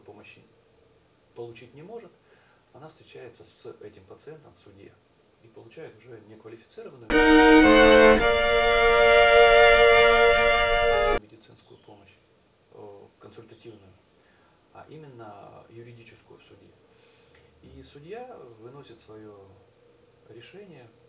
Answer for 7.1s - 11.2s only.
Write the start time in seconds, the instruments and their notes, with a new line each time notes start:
7.10 viola D#4, cello D#4, violin A#4 F#5
7.62 cello A3, violin C5
8.18 cello A#3, viola A#4, violin D5 F5
10.91 viola G#4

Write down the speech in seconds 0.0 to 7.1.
помощи получить не может. Она встречается с этим пациентом в суде и получает уже не квалифицированную